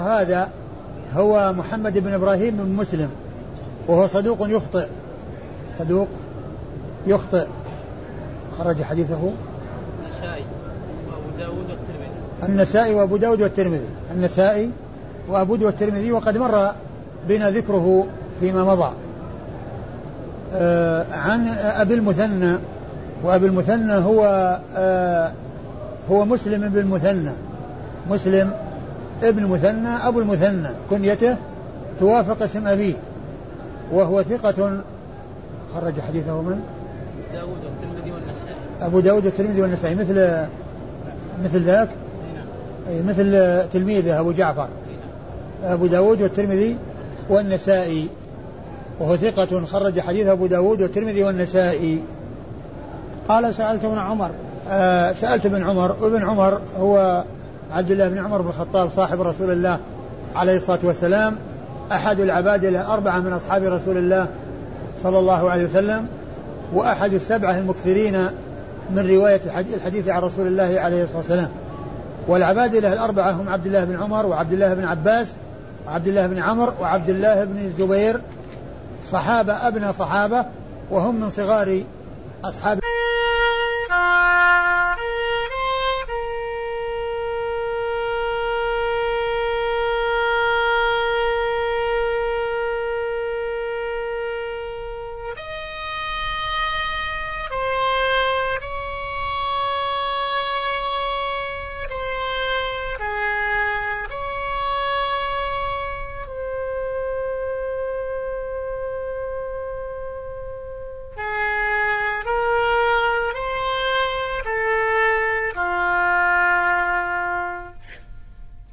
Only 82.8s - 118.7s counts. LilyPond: \new Staff \with { instrumentName = "oboe" } { \time 4/4 \tempo 4 = 55 ais'4 f'4 ais'8 c''8 ais'4~ | ais'1~ | ais'2.~ ais'8 dis''8~ | dis''4. c''4 cis''4.~ |
cis''4. c''4 gis'4 cis''8~ | cis''4. c''2~ c''8~ | c''2 gis'4 ais'4 | c''4 a'4 f'2 | }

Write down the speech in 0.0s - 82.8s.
هذا هو محمد بن إبراهيم بن مسلم وهو صدوق يخطئ. صدوق يخطئ. خرج حديثه. النسائي وأبو داود والترمذي. النسائي وأبو داود والترمذي. النسائي وأبو داود والترمذي وقد مر بنا ذكره فيما مضى. آه عن أبي المثنى. وأبي المثنى هو آه هو مسلم بن المثنى. مسلم ابن مثنى أبو المثنى. كنيته توافق اسم أبيه. وهو ثقة خرج حديثه من؟ داود والترمذي والنسائي. أبو داود والترمذي والنسائي. مثل مثل ذاك؟ أي مثل تلميذه أبو جعفر. أبو داود والترمذي والنسائي. وهو ثقة خرج حديث أبو داود والترمذي والنسائي. قال سألت ابن عمر آه سألت ابن عمر وابن عمر هو عبد الله بن عمر بن الخطاب صاحب رسول الله عليه الصلاة والسلام. أحد العباد الأربعة من أصحاب رسول الله. صلى الله عليه وسلم وأحد السبعة المكثرين من رواية الحديث عن رسول الله عليه الصلاة والسلام. والعبادلة الأربعة هم عبد الله بن عمر وعبد الله بن عباس وعبد الله بن عمر وعبد الله بن الزبير صحابة أبنى صحابة وهم من صغار أصحاب